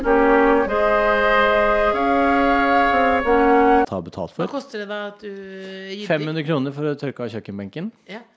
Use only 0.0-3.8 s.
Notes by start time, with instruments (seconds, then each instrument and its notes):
0.00 bassoon A#3, clarinet C#4, oboe G4, flute C#5
0.65 bassoon G#3, clarinet G#4, oboe C5, flute D#5
1.92 bassoon C#4, oboe C#5, flute F5
2.91 bassoon C4
3.24 bassoon A#3, clarinet C#4, flute F#5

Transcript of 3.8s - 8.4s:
tar betalt for. Hva koster det da at du gir 500 kroner for å tørke av kjøkkenbenken. Ja.